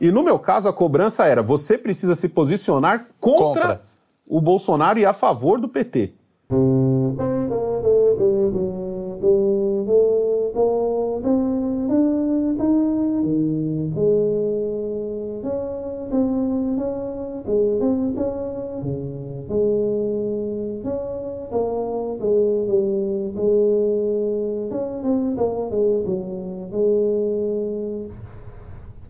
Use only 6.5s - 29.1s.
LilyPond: \new Staff \with { instrumentName = "tuba" } { \time 4/4 \tempo 4 = 89 c4 c'8 ais8 a8 g8 fis4 | g4 a4 ais4 c'4 | d'4 dis'4 dis4 gis4~ | gis4~ gis16 cis'4 c'4 cis'8.~ |
cis'16 gis8 c'8 cis'4 cis4 gis8.~ | gis4~ gis16 cis'4 ais4 gis8. | g4 gis2 cis'8 c'8 | ais8 gis8 fis4 gis2 | }